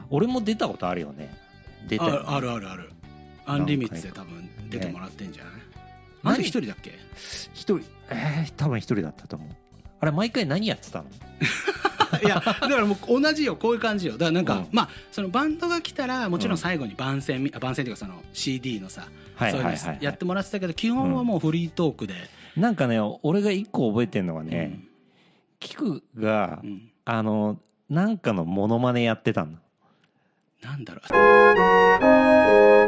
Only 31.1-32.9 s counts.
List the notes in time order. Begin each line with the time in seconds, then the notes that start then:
31.10 G#3 F4 B4 G#5
31.55 F#3 F#4 A#4 A#5
32.00 C4 D#4 D#5 G#5
32.44 G#3 C5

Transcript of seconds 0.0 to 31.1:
俺も出たことあるよね。出たよね。ああるあるある。アンリミッツで多分出てもらってんじゃない、あ一人だっけ？一人、えー、多分一人だったと思う。あれ、毎回何やってたの？いやだからもう同じよこういう感じよ。だからなんか、うん。まあそのバンドが来たらもちろん最後に番宣み、あ番宣っていうかその CD のさ、そういうのやってもらってたけど基本はもうフリートークで、なんかね、俺が一個覚えてるのがね、うん。キクが、うん。あの、なんかのモノマネやってたんだ。なんだろう。